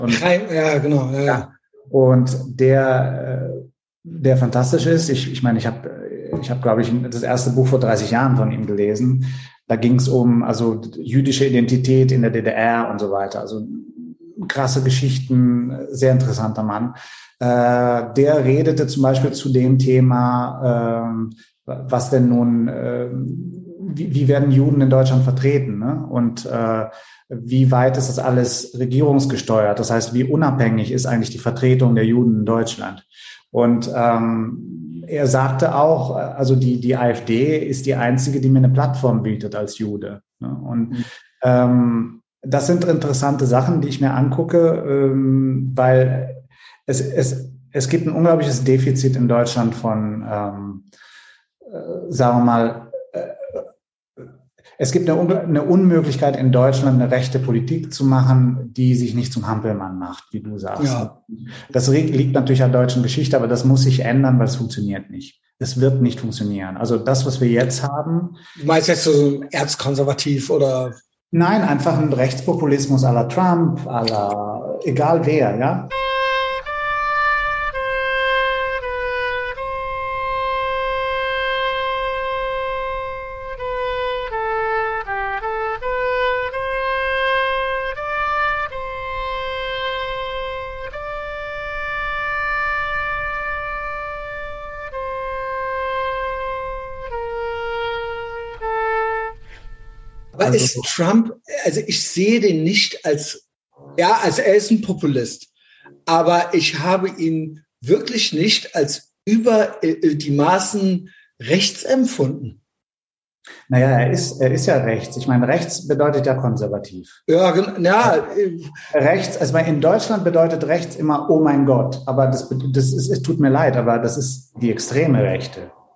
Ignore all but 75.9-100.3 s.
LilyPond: \new Staff \with { instrumentName = "oboe" } { \time 4/4 \tempo 4 = 82 c''4 d''4. c''4. | b'4 c''2.~ | c''2~ c''8 b'4 a'8~ | a'8 g'8 a'8 b'4 c''4.~ |
c''8 d''4 c''2~ c''8~ | c''8 d''2.~ d''8~ | d''2 c''2~ | c''4 ais'2 a'4 | }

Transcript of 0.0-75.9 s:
Und, ja, genau. Ja. ja und der, äh, der fantastisch ist. Ich, ich meine, ich habe, ich habe, glaube ich, das erste Buch vor 30 Jahren von ihm gelesen. Da ging es um also jüdische Identität in der DDR und so weiter. Also krasse Geschichten, sehr interessanter Mann. Äh, der redete zum Beispiel zu dem Thema, äh, was denn nun, äh, wie, wie werden Juden in Deutschland vertreten? Ne? Und äh, wie weit ist das alles regierungsgesteuert? Das heißt, wie unabhängig ist eigentlich die Vertretung der Juden in Deutschland? Und ähm, er sagte auch, also die, die AfD ist die einzige, die mir eine Plattform bietet als Jude. Ne? Und mhm. ähm, das sind interessante Sachen, die ich mir angucke, ähm, weil es, es, es gibt ein unglaubliches Defizit in Deutschland von, ähm, äh, sagen wir mal, es gibt eine, eine, Unmöglichkeit in Deutschland, eine rechte Politik zu machen, die sich nicht zum Hampelmann macht, wie du sagst. Ja. Das liegt natürlich an der deutschen Geschichte, aber das muss sich ändern, weil es funktioniert nicht. Es wird nicht funktionieren. Also das, was wir jetzt haben. Du meinst jetzt so erzkonservativ oder? Nein, einfach ein Rechtspopulismus à la Trump, à la egal wer, ja.